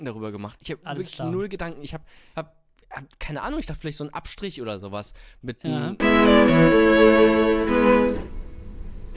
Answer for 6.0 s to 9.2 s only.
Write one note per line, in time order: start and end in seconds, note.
6.00 6.48 G#3
6.00 6.70 B3
6.00 8.16 E4
6.00 6.25 E5
6.25 6.46 D5
6.46 6.71 E3
6.46 7.66 C#5
6.70 7.66 A3
7.66 8.14 G#3
7.66 8.16 B3
7.66 8.15 B4